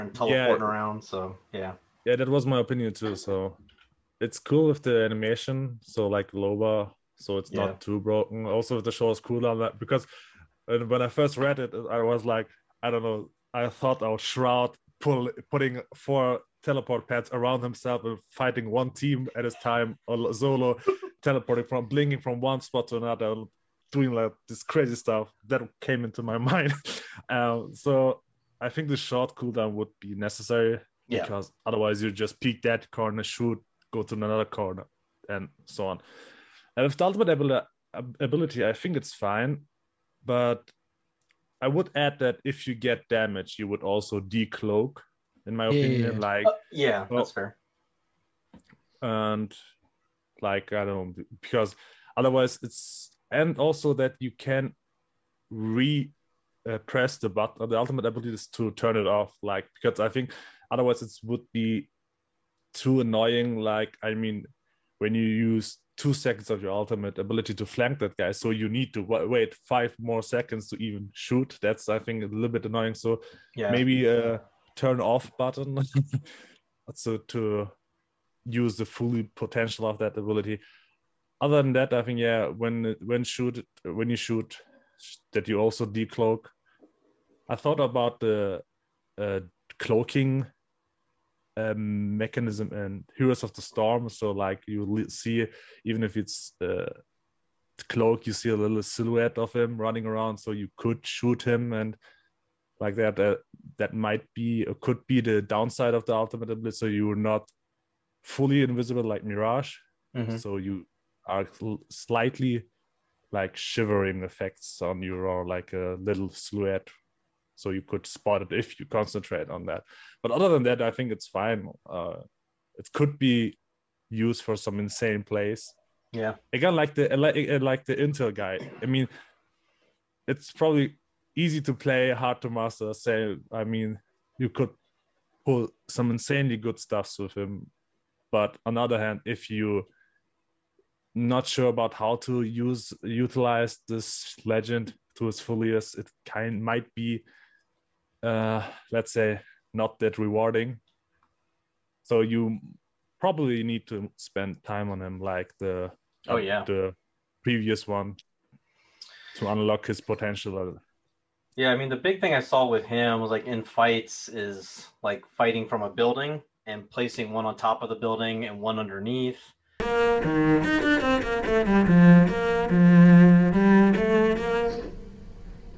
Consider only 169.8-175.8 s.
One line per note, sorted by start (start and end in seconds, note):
169.80 170.21 A#3
170.24 170.64 D#3
170.64 170.82 D#4
170.82 171.01 D4
171.01 171.21 C4
171.22 171.43 A#3
171.46 171.65 A3
171.65 171.86 G3
171.87 172.28 F3
172.28 172.69 A#3
172.70 173.52 F3
173.52 173.93 G3
173.96 174.36 A3
174.36 174.77 A#3